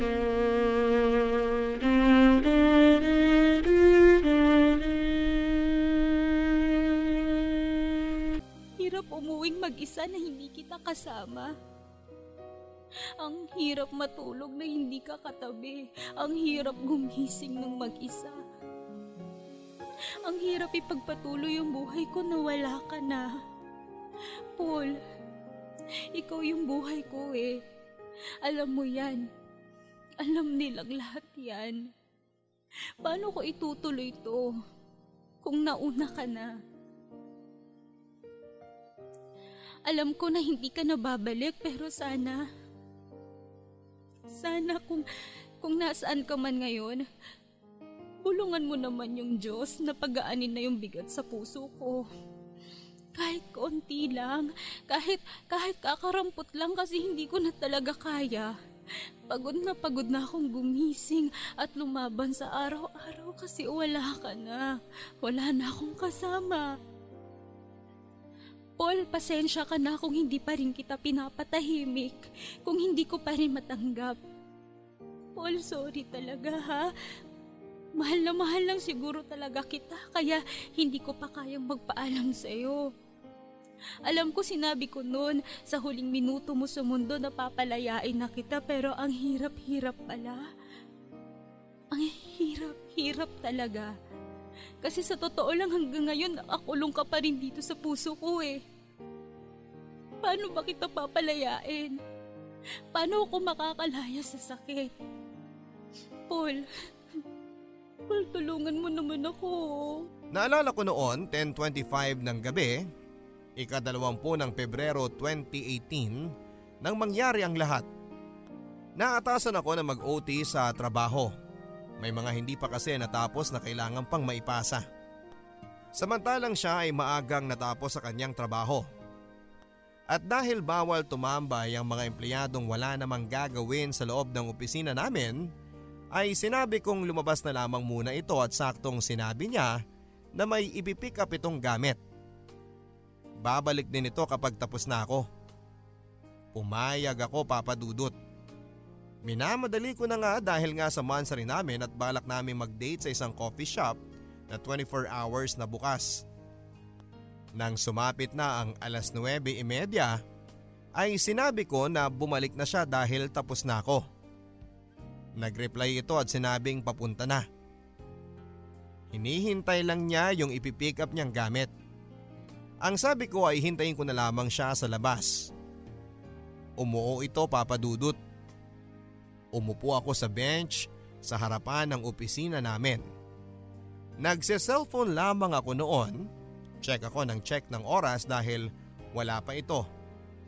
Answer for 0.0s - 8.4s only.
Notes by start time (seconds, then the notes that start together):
0.00 A#3
1.81 C4
2.44 D4
3.01 D#4
3.64 F4
4.22 D4
4.79 D#4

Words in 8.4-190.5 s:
Hirap umuwing mag-isa na hindi kita kasama. Ang hirap matulog na hindi ka katabi. Ang hirap gumising ng mag-isa. Ang hirap ipagpatuloy yung buhay ko na wala ka na. Paul, ikaw yung buhay ko eh. Alam mo yan. Alam nilang lahat yan. Paano ko itutuloy to kung nauna ka na? Alam ko na hindi ka na babalik pero sana... Sana kung, kung nasaan ka man ngayon, bulungan mo naman yung Diyos na pagaanin na yung bigat sa puso ko. Kahit konti lang, kahit, kahit kakarampot lang kasi hindi ko na talaga kaya. Pagod na pagod na akong gumising at lumaban sa araw-araw kasi wala ka na. Wala na akong kasama. Paul, pasensya ka na kung hindi pa rin kita pinapatahimik. Kung hindi ko pa rin matanggap. Paul, sorry talaga ha. Mahal na mahal lang siguro talaga kita kaya hindi ko pa kayang magpaalam sa'yo. Alam ko sinabi ko noon sa huling minuto mo sa mundo na papalayain na kita pero ang hirap-hirap pala. Ang hirap-hirap talaga. Kasi sa totoo lang hanggang ngayon nakakulong ka pa rin dito sa puso ko eh. Paano ba kita papalayain? Paano ako makakalaya sa sakit? Paul, Paul, tulungan mo naman ako. Naalala ko noon, 10.25 ng gabi, ikadalawampu ng Pebrero 2018 nang mangyari ang lahat. Naatasan ako na mag-OT sa trabaho. May mga hindi pa kasi natapos na kailangan pang maipasa. Samantalang siya ay maagang natapos sa kanyang trabaho. At dahil bawal tumambay ang mga empleyadong wala namang gagawin sa loob ng opisina namin, ay sinabi kong lumabas na lamang muna ito at saktong sinabi niya na may ipipick up itong gamit. Babalik din ito kapag tapos na ako. Pumayag ako papadudot. Minamadali ko na nga dahil nga sa monthsary namin at balak namin mag-date sa isang coffee shop na 24 hours na bukas. Nang sumapit na ang alas 9.30 ay sinabi ko na bumalik na siya dahil tapos na ako. Nagreply ito at sinabing papunta na. Hinihintay lang niya yung ipipick up niyang gamit. Ang sabi ko ay hintayin ko na lamang siya sa labas. Umuo ito papadudot. Umupo ako sa bench sa harapan ng opisina namin. Nagse-cellphone lamang ako noon. Check ako ng check ng oras dahil wala pa ito.